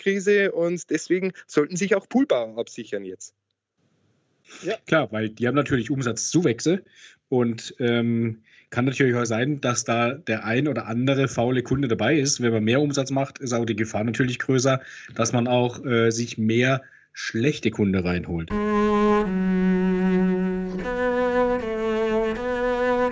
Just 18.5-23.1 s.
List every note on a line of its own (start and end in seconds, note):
18.50 19.25 G#3
19.25 20.79 F#3
20.84 21.60 B3
21.60 22.36 A3
22.36 23.12 B3